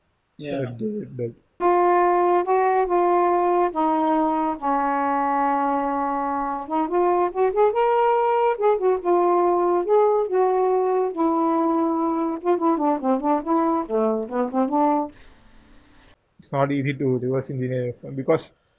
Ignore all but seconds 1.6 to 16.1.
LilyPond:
\new Staff \with { instrumentName = "saxophone" } { \time 4/4 \tempo 4 = 142 f'2 fis'4 f'4~ | f'4 dis'2 cis'4~ | cis'1 | dis'8 f'4 fis'8 gis'8 ais'4.~ |
ais'8 gis'8 fis'8 f'2 gis'8~ | gis'8 fis'2 e'4.~ | e'4. f'8 e'8 d'8 c'8 d'8 | e'4 a4 b8 c'8 d'4 | }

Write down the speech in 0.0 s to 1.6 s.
Yeah, that they- that.